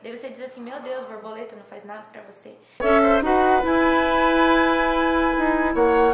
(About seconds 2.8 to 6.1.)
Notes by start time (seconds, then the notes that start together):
2.80 C#4 A4 C#5 E5
3.03 C5
3.21 D#4 F#4 B4 F#5
3.61 E4 G#5
5.38 D#4
5.74 A#3 C#5 F#5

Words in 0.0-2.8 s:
Daí você diz assim, meu Deus, borboleta não faz nada para você.